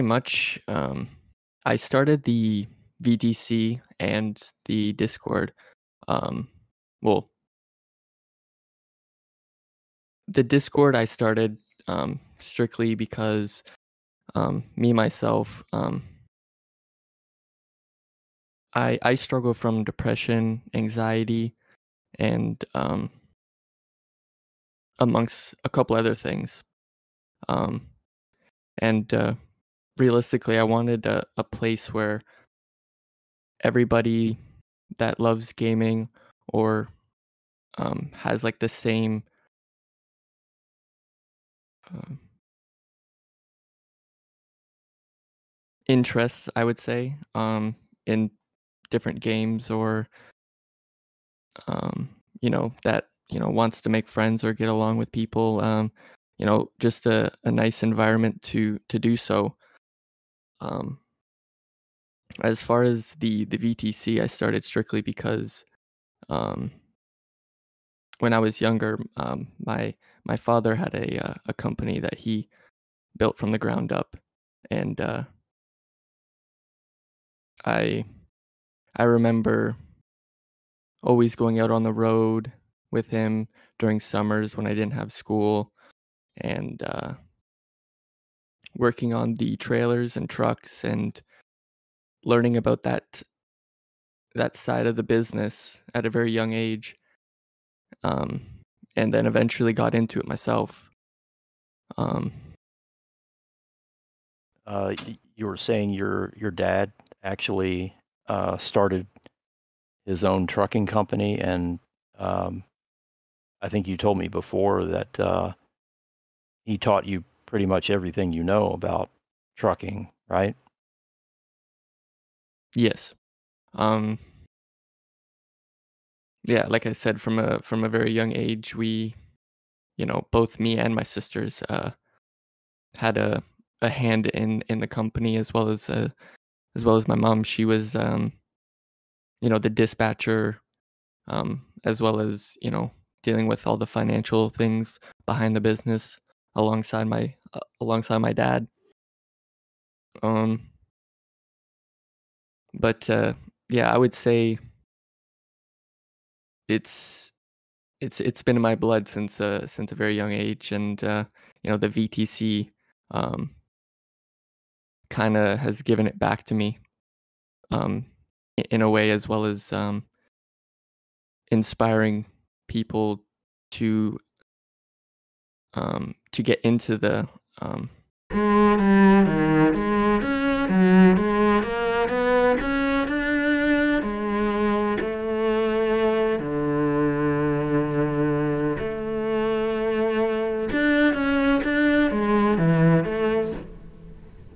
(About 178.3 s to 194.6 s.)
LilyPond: \new Staff \with { instrumentName = "cello" } { \time 4/4 \tempo 4 = 126 gis4 g4 dis4 gis4 | cis'4 fis4 gis4 ais4 | b4 cis'4 d'2 | gis2 a2~ |
a4 d2.~ | d2 a2~ | a2 d'4 cis'4 | d'4 gis4 e4 a4 | }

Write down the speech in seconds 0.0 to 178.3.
much. Um, I started the VTC and the Discord. Um, well, the Discord I started um, strictly because um, me myself, um, I I struggle from depression, anxiety, and um, amongst a couple other things. Um, and uh, realistically, I wanted a, a place where everybody that loves gaming or um, has like the same uh, interests, I would say, um, in different games or um, you know that you know wants to make friends or get along with people. Um, you know, just a, a nice environment to to do so. Um, as far as the the VTC, I started strictly because um, when I was younger, um, my my father had a uh, a company that he built from the ground up, and uh, I I remember always going out on the road with him during summers when I didn't have school, and uh, working on the trailers and trucks and learning about that that side of the business at a very young age um, and then eventually got into it myself. Um, uh, you were saying your your dad actually uh, started his own trucking company and um, I think you told me before that uh, he taught you pretty much everything you know about trucking, right? Yes. Um yeah, like I said from a from a very young age we you know, both me and my sisters uh had a a hand in in the company as well as uh as well as my mom. She was um you know, the dispatcher um as well as, you know, dealing with all the financial things behind the business alongside my uh, alongside my dad. Um but uh, yeah, I would say it's it's it's been in my blood since uh since a very young age, and uh, you know the VTC um, kind of has given it back to me um, in a way, as well as um, inspiring people to um, to get into the um,